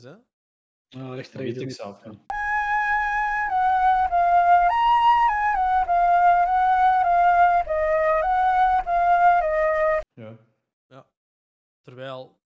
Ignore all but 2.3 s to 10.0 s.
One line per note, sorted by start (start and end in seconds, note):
2.30 3.48 G#5
3.48 4.07 F#5
4.09 4.69 F5
4.69 5.28 A#5
5.28 5.55 G#5
5.55 5.84 F#5
5.86 6.45 F5
6.45 7.03 F#5
7.03 7.62 F5
7.66 8.22 D#5
8.22 8.81 F#5
8.85 9.41 F5
9.41 10.00 D#5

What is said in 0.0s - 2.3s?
Hè? Ja, Dat rechtstreeks. weet ik zelf niet.